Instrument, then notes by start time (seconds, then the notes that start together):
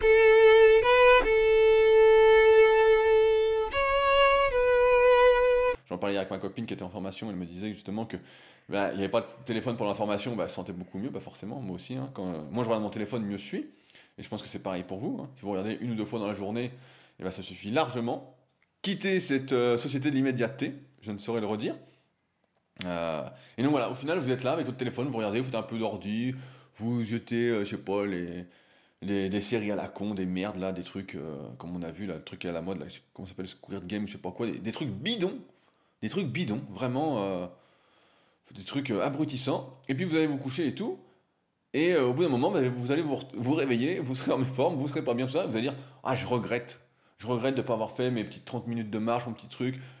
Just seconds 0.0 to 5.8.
violin
0.01 A4
0.81 B4
1.23 A4
3.72 C#5
4.51 B4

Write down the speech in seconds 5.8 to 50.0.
J'en parlais avec ma copine qui était en formation, elle me disait justement que bah, n'y avait pas de téléphone pour l'information, bah, elle se sentait beaucoup mieux, bah forcément, moi aussi. Hein, quand, euh, moi, je regarde mon téléphone, mieux je suis. Et je pense que c'est pareil pour vous. Si vous regardez une ou deux fois dans la journée, eh ben, ça suffit largement. Quittez cette société de l'immédiateté, je ne saurais le redire. et donc voilà, au final, vous êtes là avec votre téléphone, vous regardez, vous faites un peu d'ordi, vous jetez, euh, je sais pas, les, des séries à la con, des merdes là, des trucs, euh, comme on a vu là, le truc à la mode, là, comment ça s'appelle, Squid Game, je sais pas quoi, des, trucs bidons, des trucs bidons, vraiment, euh, des trucs abrutissants, et puis vous allez vous coucher et tout, et au bout d'un moment, bah, vous allez vous, vous réveiller, vous serez en forme, vous serez pas bien, tout ça, vous allez dire, ah, je regrette, je regrette de pas avoir fait mes petites 30 minutes de marche, mon petit truc,